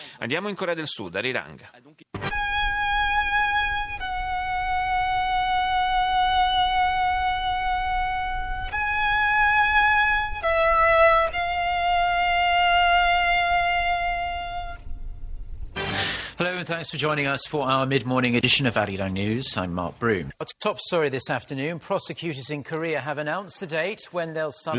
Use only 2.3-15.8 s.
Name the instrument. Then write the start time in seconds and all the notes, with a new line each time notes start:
violin
2.30 G#5
3.99 F#5
8.71 G#5
10.42 E5
11.33 F5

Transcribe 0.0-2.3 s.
Andiamo in Corea del Sud, a Rirang.